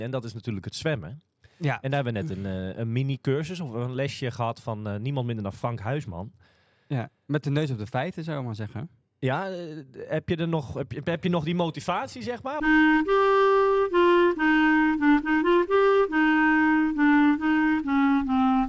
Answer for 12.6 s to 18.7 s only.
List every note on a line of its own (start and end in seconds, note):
12.60 13.04 D#4
13.05 13.90 G4
13.90 14.34 F4
14.35 14.98 D#4
14.98 15.19 D4
15.23 15.42 D#4
15.42 15.64 F4
15.67 16.08 G4
16.08 16.94 D#4
16.94 17.37 D4
17.37 17.81 D#4
17.83 18.24 C#4
18.24 18.68 C4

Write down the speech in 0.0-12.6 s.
En dat is natuurlijk het zwemmen. Ja, En daar hebben we net een, een mini-cursus of een lesje gehad van eh, niemand minder dan Frank Huisman. Ja, met de neus op de feiten, zou ik maar zeggen. Ja, eh, heb je, er nog, heb, je, heb je nog die motivatie, zeg maar?